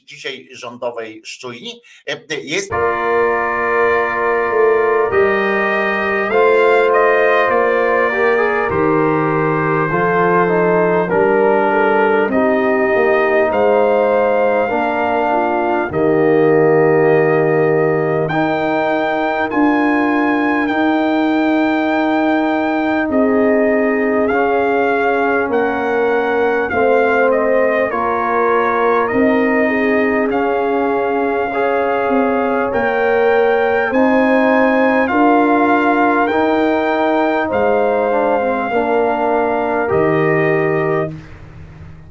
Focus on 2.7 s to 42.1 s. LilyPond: <<
  \new Staff \with { instrumentName = "trumpet" } { \time 4/4 \tempo 4 = 50 d''2 dis''4 f''8 dis''8 | d''4 c''2 ais'4 | dis''4 f''2 dis''4~ | dis''4 g''4 gis''4 g''4~ |
g''4 dis''4 f''4 fis''4 | f''8 dis''8 cis''4 dis''4 f''4~ | f''4 g''4 gis''4 f''4 | g''4 f''2 dis''4 | }
  \new Staff \with { instrumentName = "horn" } { \time 4/4 ais'2. c''4~ | c''8 ais'4. a'4 ais'8 a'8 | g'4 c''4 ais'8 f'8 g'4~ | g'4 ais'2.~ |
ais'4 gis'2 ais'4 | c''4 ais'4. gis'4. | cis''2 c''4 ais'4~ | ais'4 c''4 ais'2 | }
  \new Staff \with { instrumentName = "trombone" } { \time 4/4 f'2 g'4 f'4~ | f'8 g'16 gis'16 g'4 f'8 dis'8 d'4 | dis'2 d'4 ais4~ | ais4 dis'4 f'4 dis'4~ |
dis'2 cis'2 | c'4 f'4 dis'4 cis'4 | gis'4 ais'4 dis'4 f'4 | dis'4. d'16 c'16 d'4 g'4 | }
  \new Staff \with { instrumentName = "tuba" } { \time 4/4 ais4. a8 g4 a4 | ais4 dis4 f4 g4 | c'8 ais8 gis4 ais4 dis4~ | dis4 dis'4 d'4 dis'4~ |
dis'4 c'4 cis'4 ais4 | a4 ais4 c'4 cis'4~ | cis'8 c'8 ais4 c'4 d'4 | dis'4 gis4 ais4 dis4 | }
>>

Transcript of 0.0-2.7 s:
dzisiaj rządowej Szczujni. E, Jest